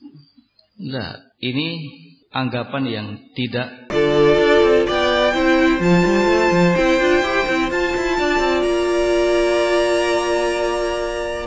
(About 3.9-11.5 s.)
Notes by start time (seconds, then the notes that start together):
3.90 D3 F4 A4 D5
4.38 D4
4.62 C4
4.86 B3 D5 G5
5.33 C4 E4 C5
5.79 F3 F4 A5
6.05 G3
6.26 A3
6.51 F3
6.75 C4 E4 G5
6.99 D4 F4
7.22 E4 G4
7.48 C4 E4
7.70 F4 A5
7.96 E4
8.18 D4 D5
8.39 C4
8.62 A#3 A#5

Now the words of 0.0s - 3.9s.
Nah, ini anggapan yang tidak